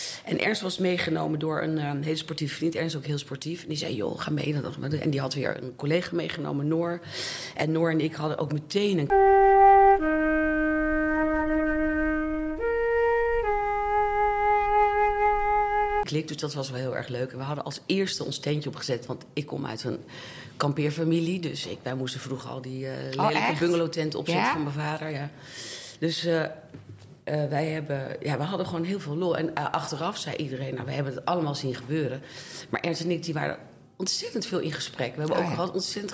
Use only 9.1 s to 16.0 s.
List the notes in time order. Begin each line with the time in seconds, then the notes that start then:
9.10 G4
9.98 D#4
12.59 A#4
13.43 G#4